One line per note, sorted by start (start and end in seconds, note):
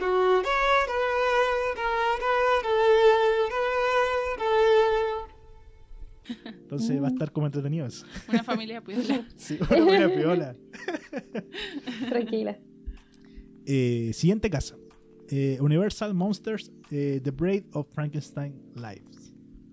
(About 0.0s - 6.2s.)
0.00 0.44 F#4
0.44 0.87 C#5
0.87 1.74 B4
1.76 2.19 A#4
2.20 2.62 B4
2.62 3.49 A4
3.49 4.37 B4
4.37 5.25 A4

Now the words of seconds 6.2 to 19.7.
Entonces va a estar como entretenido eso. Una familia piola. Sí, una buena piola. Tranquila. Eh, siguiente casa. Eh, Universal Monsters, eh, The Braid of Frankenstein Lives.